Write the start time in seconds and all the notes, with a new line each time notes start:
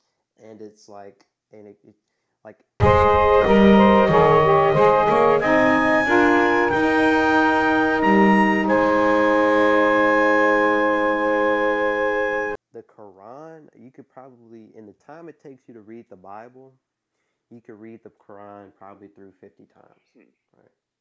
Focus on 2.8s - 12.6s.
2.80 G#3 G#4 C5 D#5
3.45 G3 A#4
3.76 C5
4.08 D#3 G#4 C#5
4.42 G4
4.72 G#3 G#4 C5
5.08 A#3 C#5
5.40 C4 D#4 D#5 G#5
6.05 D4 F4 A#4
6.69 D#4 G5
8.00 G3 A#5
8.67 G#3 C5 G#5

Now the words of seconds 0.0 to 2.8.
and it's like, and it, it, like